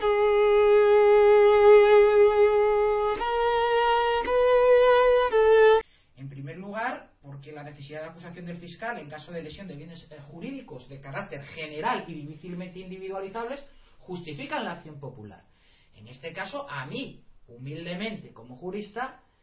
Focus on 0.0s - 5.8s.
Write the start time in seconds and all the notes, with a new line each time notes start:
0.00 G#4
3.19 A#4
4.25 B4
5.30 A4